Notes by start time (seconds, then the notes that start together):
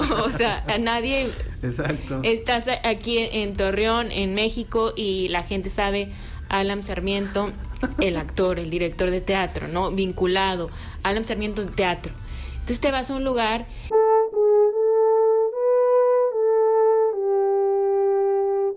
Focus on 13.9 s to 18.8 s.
13.90 A4
14.33 G#4
14.71 A4
15.52 B4
16.31 A4
17.12 G4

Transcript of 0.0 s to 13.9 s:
o sea, a nadie... Exacto. Estás aquí en Torreón, en México, y la gente sabe Alan Sarmiento, el actor, el director de teatro, ¿no? Vinculado, Alan Sarmiento de teatro. Entonces te vas a un lugar